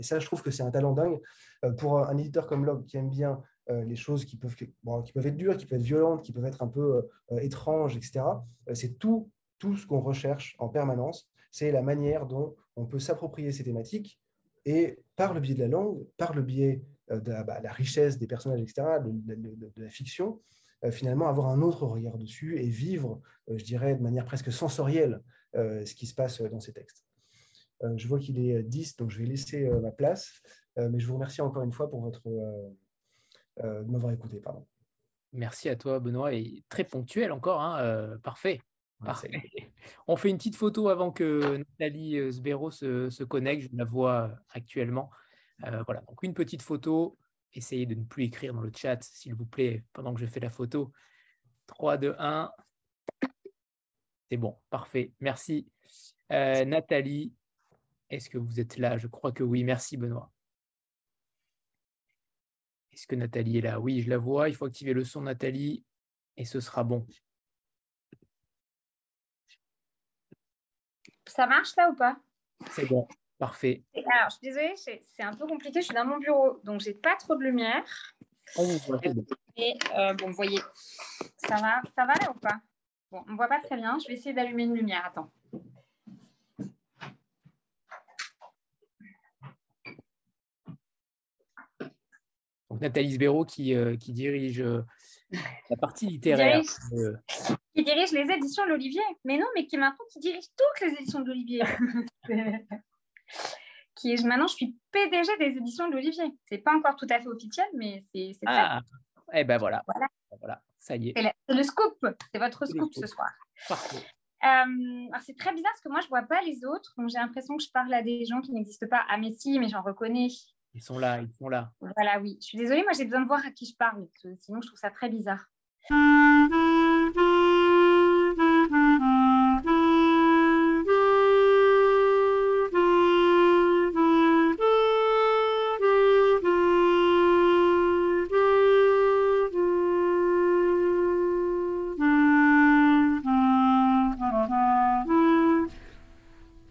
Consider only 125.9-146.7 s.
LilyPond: \new Staff \with { instrumentName = "clarinet" } { \time 4/4 \tempo 4 = 97 d'4 e'4 f'2 | e'8 d'8 c'4 e'2 | g'2. f'4~ | f'4 e'4 a'2 |
g'4 f'2. | g'2 f'2~ | f'2 d'2 | c'4. b16 a16 b4 e'4 | }